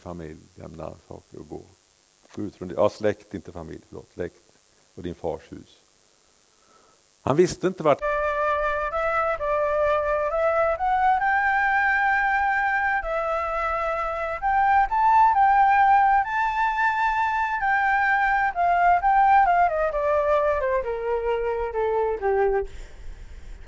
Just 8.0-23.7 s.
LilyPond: \new Staff \with { instrumentName = "flute" } { \time 4/4 \tempo 4 = 131 d''2 e''4 d''4~ | d''4 e''4 fis''4 g''4~ | g''2. e''4~ | e''2 g''4 a''4 |
g''2 a''2~ | a''4 g''2 f''4 | g''4 f''8 dis''8 d''4. c''8 | ais'2 a'4 g'4 | }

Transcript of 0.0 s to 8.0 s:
familj, lämna saker och gå. Gå ut från ja, släkt, inte familj, förlåt, släkt och din fars hus. Han visste inte vart